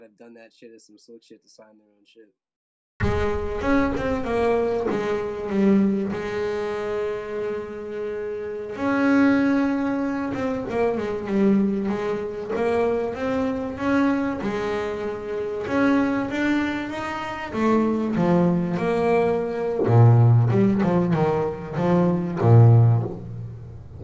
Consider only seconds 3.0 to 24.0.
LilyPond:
\new Staff \with { instrumentName = "double bass" } { \time 4/4 \tempo 4 = 96 gis4 cis'8 c'8 ais4 gis4 | g4 gis2.~ | gis4~ gis16 cis'2~ cis'8 c'16~ | c'16 ais8 gis8 g4 gis4 ais8.~ |
ais16 c'4 cis'4 gis4.~ gis16~ | gis16 cis'4 d'4 dis'4 a8.~ | a16 f4 ais4.~ ais16 ais,4 | g8 f8 dis4 f4 ais,4 | }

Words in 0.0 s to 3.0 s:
have done that shit as some slick shit to sign their own shit.